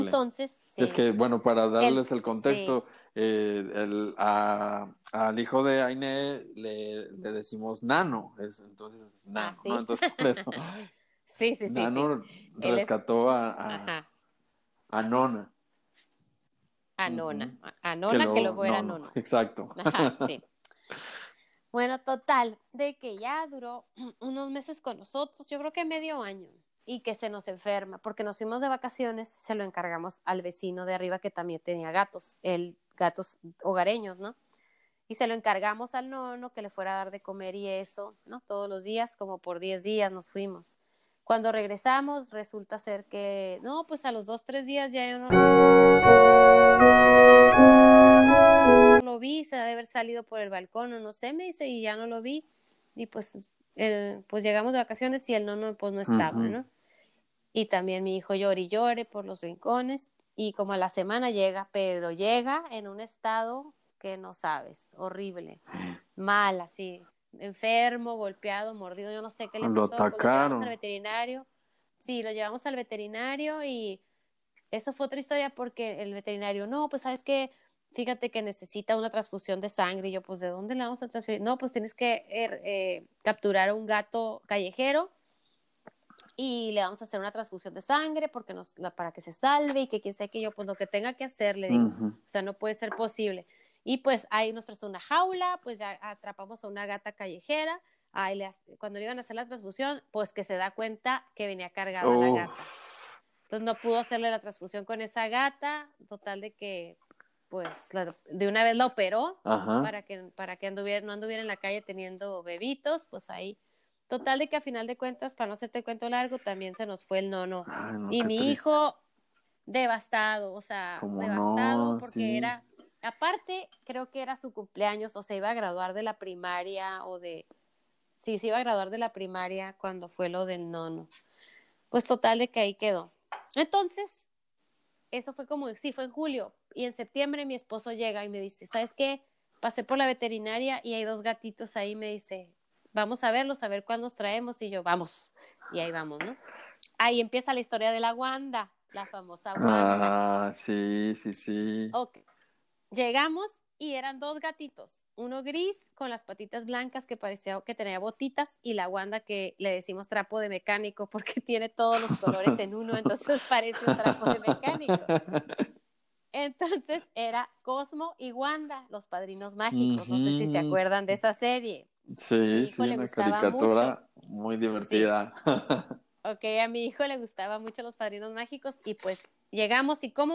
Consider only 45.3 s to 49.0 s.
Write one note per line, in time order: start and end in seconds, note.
45.30 46.04 F#3
45.30 46.02 C#4
45.30 46.02 A#4
45.30 46.79 F#5
46.02 46.79 A#3
46.02 48.24 F#4
46.02 46.76 C#5
46.79 47.53 B3
46.79 47.52 B4
46.79 47.51 D#5
47.51 48.28 C4
47.51 48.26 D#5
47.51 49.00 G#5
48.27 48.64 C#4
48.27 49.00 E4
48.27 48.64 E5
48.64 49.00 B3
48.64 49.00 G#4